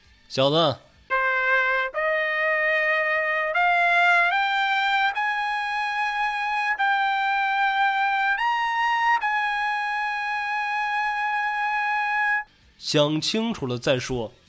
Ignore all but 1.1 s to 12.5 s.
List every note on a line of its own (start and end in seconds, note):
1.10 1.91 C5
1.94 3.53 D#5
3.53 4.31 F5
4.31 5.12 G5
5.14 6.76 G#5
6.78 8.38 G5
8.38 9.19 A#5
9.20 12.45 G#5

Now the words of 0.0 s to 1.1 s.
：“小子，